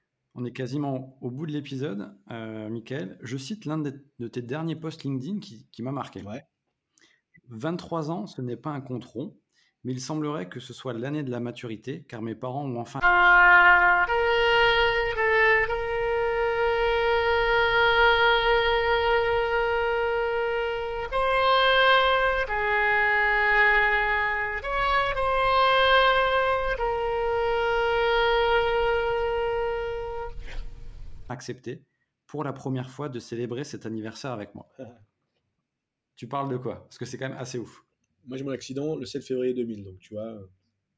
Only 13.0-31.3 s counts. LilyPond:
\new Staff \with { instrumentName = "oboe" } { \time 4/4 \tempo 4 = 111 f'2 ais'2 | a'4 ais'2.~ | ais'1~ | ais'2. c''4~ |
c''4. gis'2~ gis'8~ | gis'4. cis''4 c''4.~ | c''4. ais'2~ ais'8~ | ais'1 | }